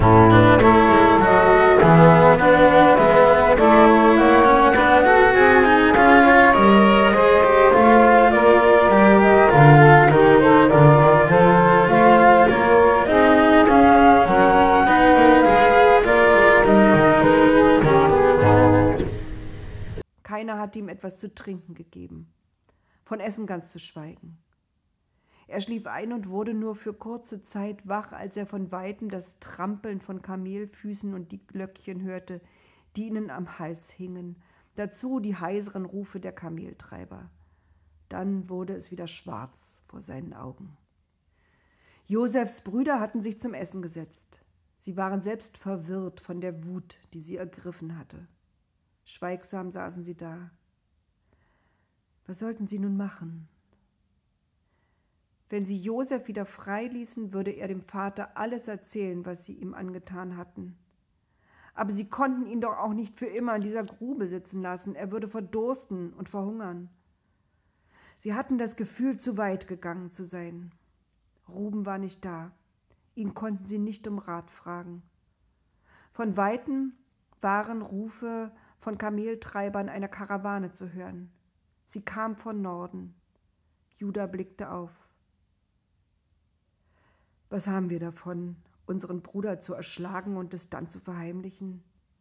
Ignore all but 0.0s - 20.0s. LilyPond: <<
  \new Staff \with { instrumentName = "flute" } { \time 4/4 \tempo 4 = 101 a'8 b'8 cis''4 dis''4 e''4 | fis''4 e''4 d''8 cis''8 fis''4~ | fis''4 gis''4 f''4 dis''4~ | dis''4 f''4 d''4. dis''8 |
f''4 ais'8 c''8 d''4 c''4 | f''4 cis''4 dis''4 f''4 | fis''2 f''4 d''4 | dis''4 b'4 ais'8 gis'4. | }
  \new Staff \with { instrumentName = "saxophone" } { \time 4/4 e'4 a'2 gis'4 | b'2 a'4 cis''4 | b'8 a'8 gis'4. cis''4. | c''2 ais'2~ |
ais'8 a'8 g'8 a'8 ais'4 a'4 | c''4 ais'4 gis'2 | ais'4 b'2 ais'4~ | ais'4. gis'8 g'4 dis'4 | }
  \new Staff \with { instrumentName = "cello" } { \time 4/4 cis'8 d'8 e'4 fis'4 b4 | d'4 b4 e'4. cis'8 | d'8 fis'4 dis'8 f'4 ais'4 | gis'8 g'8 f'2 g'4 |
f'4 dis'4 f'2~ | f'2 dis'4 cis'4~ | cis'4 dis'4 gis'4 f'4 | dis'2 cis'8 b4. | }
  \new Staff \with { instrumentName = "double bass" } { \time 4/4 a,4 a8 gis8 fis4 e4 | b4 gis4 a4 ais4 | b4 c'4 cis'4 g4 | gis4 a4 ais4 g4 |
d4 dis4 d8 dis8 f4 | a4 ais4 c'4 cis'4 | fis4 b8 ais8 gis4 ais8 gis8 | g8 dis8 gis4 dis4 gis,4 | }
>>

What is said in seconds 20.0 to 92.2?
Keiner hatte ihm etwas zu trinken gegeben. Von Essen ganz zu schweigen. Er schlief ein und wurde nur für kurze Zeit wach, als er von weitem das Trampeln von Kamelfüßen und die Glöckchen hörte, die ihnen am Hals hingen, dazu die heiseren Rufe der Kameltreiber. Dann wurde es wieder schwarz vor seinen Augen. Josefs Brüder hatten sich zum Essen gesetzt. Sie waren selbst verwirrt von der Wut, die sie ergriffen hatte. Schweigsam saßen sie da. Was sollten sie nun machen? Wenn sie Josef wieder freiließen, würde er dem Vater alles erzählen, was sie ihm angetan hatten. Aber sie konnten ihn doch auch nicht für immer in dieser Grube sitzen lassen. Er würde verdursten und verhungern. Sie hatten das Gefühl, zu weit gegangen zu sein. Ruben war nicht da. Ihn konnten sie nicht um Rat fragen. Von weitem waren Rufe von Kameltreibern einer Karawane zu hören. Sie kam von Norden. Judah blickte auf. Was haben wir davon, unseren Bruder zu erschlagen und es dann zu verheimlichen?